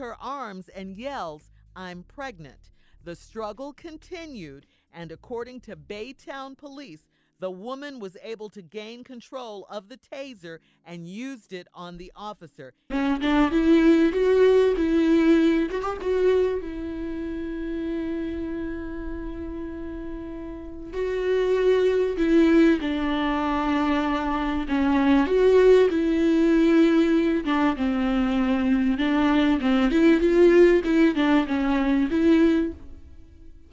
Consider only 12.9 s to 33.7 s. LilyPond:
\new Staff \with { instrumentName = "viola" } { \time 4/4 \tempo 4 = 97 cis'8 d'8 e'4 fis'4 e'4~ | e'8 fis'16 g'16 fis'4 e'2~ | e'1~ | e'4 fis'2 e'4 |
d'2. cis'4 | fis'4 e'2~ e'8 d'8 | c'2 d'4 c'8 e'8 | f'4 e'8 d'8 cis'4 e'4 | }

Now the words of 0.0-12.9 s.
her arms and yells, I'm pregnant. The struggle continued, and according to Baytown police, the woman was able to gain control of the taser and used it on the officer.